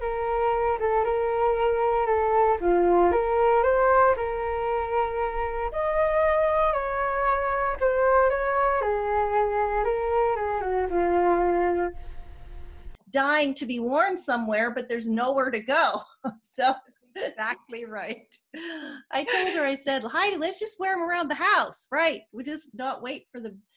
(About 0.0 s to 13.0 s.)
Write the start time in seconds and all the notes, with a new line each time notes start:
0.00 A#4
0.79 A4
1.04 A#4
2.06 A4
2.60 F4
3.11 A#4
3.63 C5
4.16 A#4
5.72 D#5
6.73 C#5
7.80 C5
8.29 C#5
8.81 G#4
9.84 A#4
10.36 G#4
10.61 F#4
10.89 F4